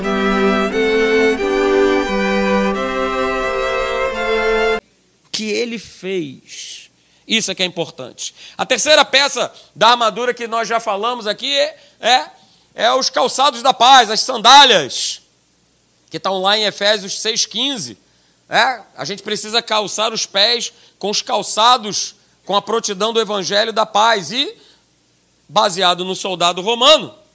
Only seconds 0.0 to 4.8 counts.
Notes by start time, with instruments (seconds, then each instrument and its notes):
0.00 cello G3, viola B3, violin G4 E5
0.69 cello A3, viola C4, violin A4 F#5
1.37 cello B3, viola D4, violin G4 G5
2.05 cello G3, viola G4, violin B4
2.74 cello C4, violin C5 E5
3.43 cello A#3
4.09 cello A3, viola A4, violin F5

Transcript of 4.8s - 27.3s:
O que ele fez. Isso é que é importante. A terceira peça da armadura que nós já falamos aqui é, é, é os calçados da paz, as sandálias, que estão lá em Efésios 6,15. É, a gente precisa calçar os pés com os calçados, com a prontidão do evangelho da paz. E, baseado no soldado romano,